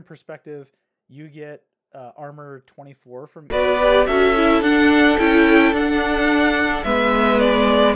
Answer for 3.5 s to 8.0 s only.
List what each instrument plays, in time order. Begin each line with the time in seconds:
3.50 cello B3, viola F#4, violin B4 D5
3.81 viola G4
4.06 cello C#4, viola F#4, violin A4 E5
4.36 viola E4
4.61 cello D4, viola D4, violin F#5
5.18 cello C#4, viola E4, violin G5
5.72 cello D4, viola D4, violin F#5
6.83 cello G#3, viola B3, violin B4 E5
7.39 violin D5